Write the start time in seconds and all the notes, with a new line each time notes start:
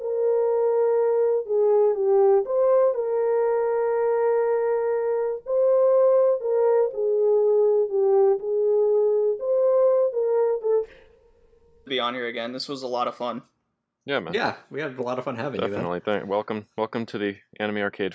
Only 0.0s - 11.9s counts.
0.00 A#4
1.46 G#4
1.94 G4
2.45 C5
2.94 A#4
5.45 C5
6.40 A#4
6.93 G#4
7.89 G4
8.39 G#4
9.39 C5
10.12 A#4
10.61 A4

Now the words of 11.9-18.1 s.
be on here again. This was a lot of fun. yeah, man. yeah, we had a lot of fun having you. definitely. Thank, welcome, welcome to the Anime Arcade